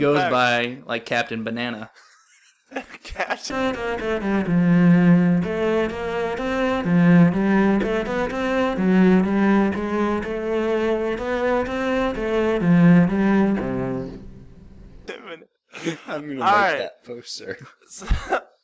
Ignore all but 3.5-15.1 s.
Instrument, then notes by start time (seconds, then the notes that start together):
cello
3.50 C4
3.74 A#3
4.00 A3
4.21 G3
4.46 F3
5.44 A3
5.90 A#3
6.37 C4
6.84 F3
7.32 G3
7.83 A3
8.06 B3
8.30 C4
8.77 F#3
9.24 G3
9.75 G#3
10.24 A3
11.18 B3
11.66 C4
12.15 A3
12.61 F3
13.08 G3
13.60 C3